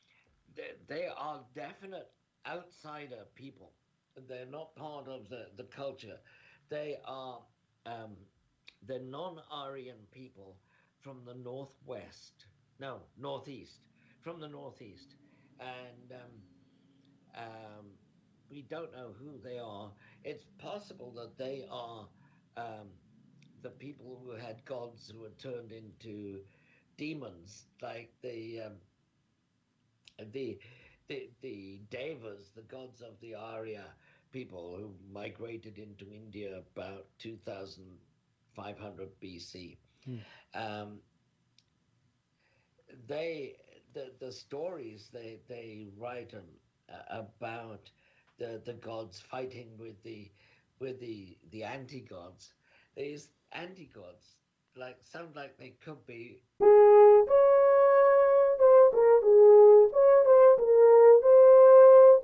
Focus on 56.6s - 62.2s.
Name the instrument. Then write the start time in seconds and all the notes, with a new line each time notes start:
horn
56.60 G#4
57.27 C#5
58.58 C5
58.93 A#4
59.22 G#4
59.92 C#5
60.25 C5
60.58 A#4
61.22 C5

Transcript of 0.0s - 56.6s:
they, they are definite outsider people. They're not part of the, the culture. They are um, they're non-Aryan people from the northwest, no northeast, from the northeast, and um, um, we don't know who they are. It's possible that they are um, the people who had gods who were turned into demons, like the um, the the the devas, the gods of the Arya people who migrated into India about 2,500 BC. Um, they the the stories they they write um, uh, about the the gods fighting with the with the the anti gods. These anti gods like sound like they could be